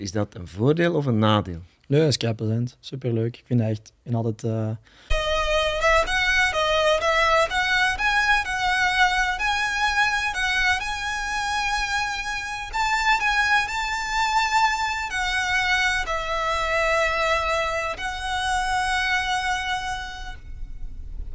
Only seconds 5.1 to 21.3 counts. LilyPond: \new Staff \with { instrumentName = "violin" } { \time 4/4 \tempo 4 = 126 dis''4. e''8 fis''4 dis''4 | e''4 fis''4 gis''4 fis''4~ | fis''4 gis''2 fis''4 | gis''1 |
a''4 gis''4 a''2~ | a''4 fis''2 e''4~ | e''2. fis''4~ | fis''1 | }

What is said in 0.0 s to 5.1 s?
Is dat een voordeel of een nadeel? Nee, dat is kei plezant. Superleuk. Ik vind het echt in altijd eh,